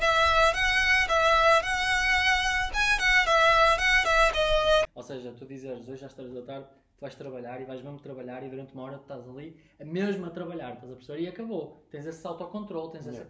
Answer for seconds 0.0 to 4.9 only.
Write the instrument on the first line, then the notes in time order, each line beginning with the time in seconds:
violin
0.00 E5
0.54 F#5
1.08 E5
1.62 F#5
2.73 G#5
2.99 F#5
3.26 E5
3.78 F#5
4.04 E5
4.33 D#5